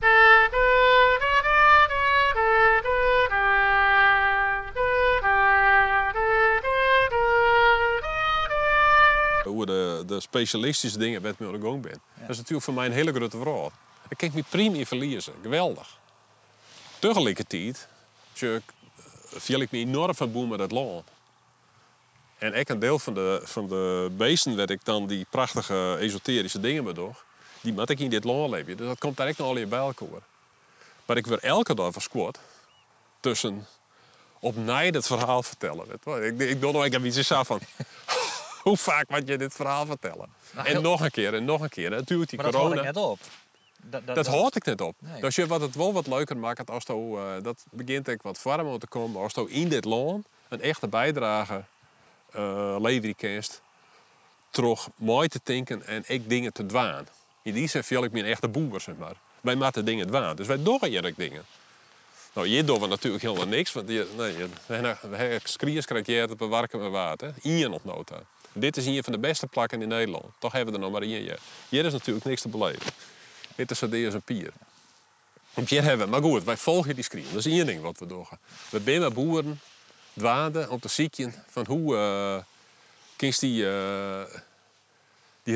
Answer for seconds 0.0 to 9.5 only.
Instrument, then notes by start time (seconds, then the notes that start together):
oboe
0.02 A4
0.52 B4
1.20 C#5
1.42 D5
1.89 C#5
2.34 A4
2.83 B4
3.29 G4
4.75 B4
5.22 G4
6.14 A4
6.63 C5
7.10 A#4
8.02 D#5
8.49 D5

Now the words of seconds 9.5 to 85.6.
hoe de, de specialistische dingen met me aan de gang ben. Dat is natuurlijk voor mij een hele grote vraag. Daar kan ik me prima in verliezen. Geweldig. Tegelijkertijd viel ik me enorm van boel met het land. En ik een deel van de, van de beesten werd ik dan die prachtige esoterische dingen bedoel. Die moet ik in dit land leven. Dus dat komt daar echt nog al bij elkaar. Maar ik word elke dag verschoord tussen opnieuw het verhaal vertellen. Ik, ik doe nog een iets zo van. Hoe vaak moet je dit verhaal vertellen? Nou, en nog een keer en nog een keer. Natuurlijk die Maar dat hoor corona. ik net op. Dat, dat, Dat hoort ik net op. Nee. Dus je wat het wel wat leuker maakt als je, eh, dat begint ik wat warmer te komen als je in dit land een echte bijdrage uh, kunst terug mooi te denken en ik dingen te dwaan. In die zin viel ik me een echte boer, zeg maar. Wij maken dingen dwaan, dus wij doen hier dingen. Nou, hier doen we natuurlijk helemaal niks, want je, nee, je, we we skriers krijgen op bewerken met water. Hier nog nota. Dit is hier van de beste plakken in Nederland. Toch hebben we er nog maar één. Hier, hier is natuurlijk niks te beleven. Dit is als een pier. Op je hebben, maar goed, wij volgen die screen. Dat is één ding wat we doen. We zijn boeren, dwaden om te zien van hoe uh, die, uh, die